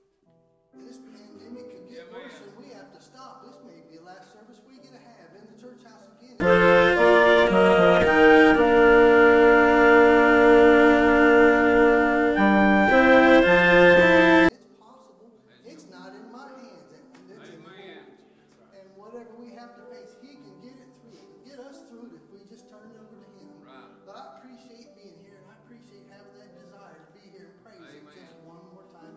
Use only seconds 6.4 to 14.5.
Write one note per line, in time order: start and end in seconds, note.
6.40 6.94 F3
6.40 7.47 F4
6.40 6.92 A4
6.40 6.95 C5
6.92 7.49 A#3
6.92 12.87 A#4
6.92 7.49 D5
7.47 7.76 F#3
7.47 8.01 A#3
7.47 8.04 D#5
7.76 8.03 F3
8.03 8.55 D#3
8.03 8.55 D#4
8.03 8.58 G5
8.55 12.34 A#3
8.55 12.87 D4
8.55 12.34 F5
12.34 12.88 G3
12.34 13.42 G5
12.88 13.42 C4
12.88 13.42 E4
12.88 14.49 C5
13.42 14.49 F3
13.42 13.97 F4
13.42 14.49 A5
14.00 14.49 E4